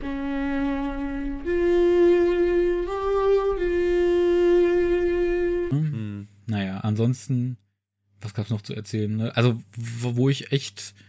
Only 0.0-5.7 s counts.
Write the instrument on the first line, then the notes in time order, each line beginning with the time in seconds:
viola
0.02 C#4
1.44 F4
2.86 G4
3.57 F4